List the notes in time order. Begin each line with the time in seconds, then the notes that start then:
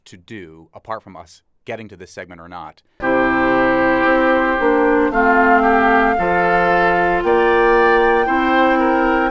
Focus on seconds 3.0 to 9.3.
3.00 C3 E4 G4 C5
4.04 C4
4.59 A#3 D4
5.10 A3 C4 F4 F5
5.62 G4
6.17 F3 F4 A4
7.22 A#3 D5 G5
8.25 C4 E4 C5
8.79 A#4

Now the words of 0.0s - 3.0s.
to do, apart from us getting to this segment or not,